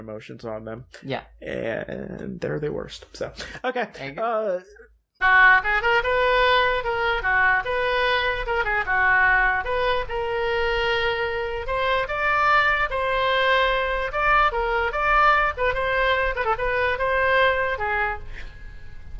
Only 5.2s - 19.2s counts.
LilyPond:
\new Staff \with { instrumentName = "oboe" } { \time 4/4 \tempo 4 = 148 fis'4 gis'8 ais'8 b'2 | ais'4 fis'4 b'2 | ais'8 gis'8 fis'2 b'4 | ais'1 |
c''4 d''2 c''4~ | c''2 d''4 ais'4 | d''4. b'8 c''4. b'16 a'16 | b'4 c''2 gis'4 | }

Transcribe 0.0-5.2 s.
emotions on them. yeah. and they're the worst. So okay, uh,